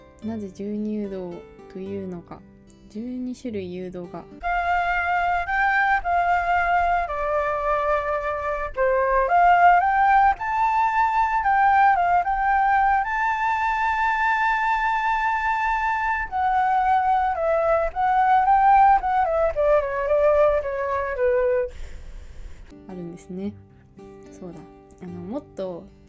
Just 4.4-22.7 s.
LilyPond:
\new Staff \with { instrumentName = "flute" } { \time 4/4 \tempo 4 = 111 f''2 g''4 f''4~ | f''4 d''2. | c''4 f''4 g''4 a''4~ | a''4 g''4 f''8 g''4. |
a''1~ | a''2 fis''2 | e''4 fis''4 g''4 fis''8 e''8 | d''8 cis''8 d''4 cis''4 b'4 | }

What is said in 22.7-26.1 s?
あるんですね。そうだ。あのもっと